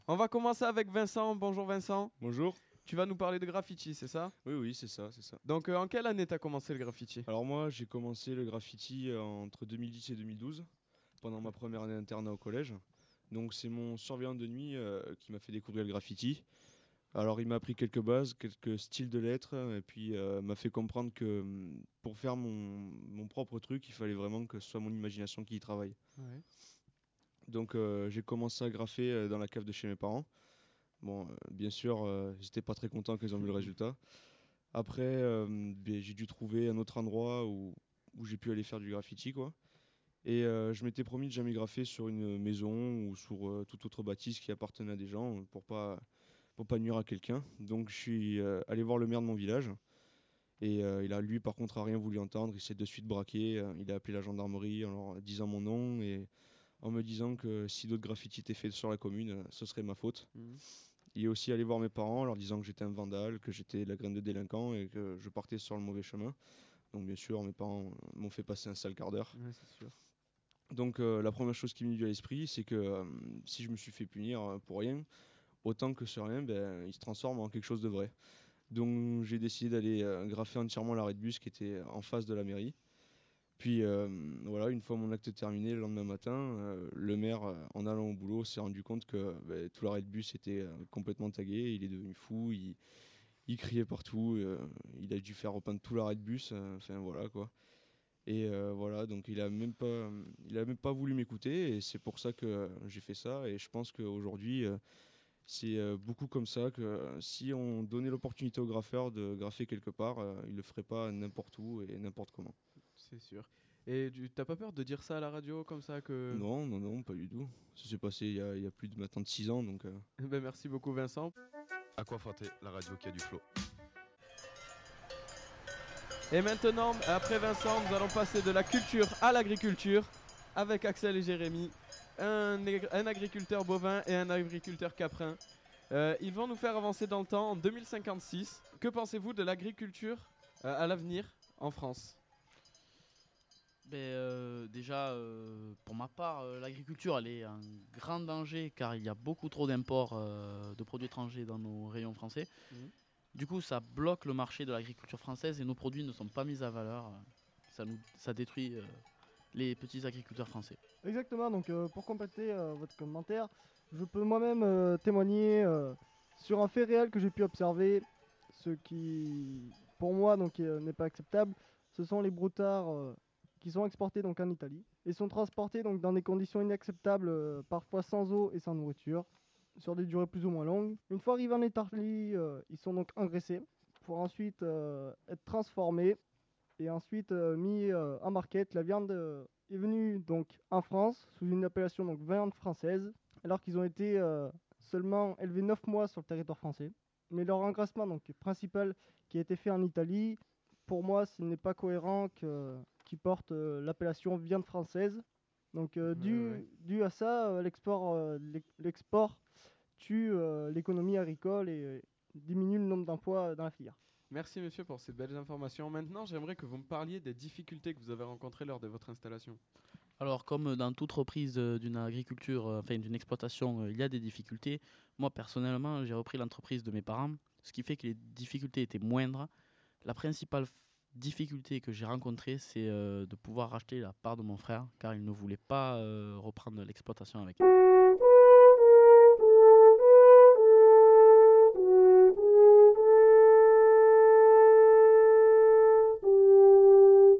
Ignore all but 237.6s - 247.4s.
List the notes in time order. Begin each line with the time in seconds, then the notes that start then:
237.60 F#4
238.20 B4
238.77 A#4
239.39 A4
239.98 B4
240.55 A4
241.74 F#4
242.36 G#4
242.94 A4
246.22 G4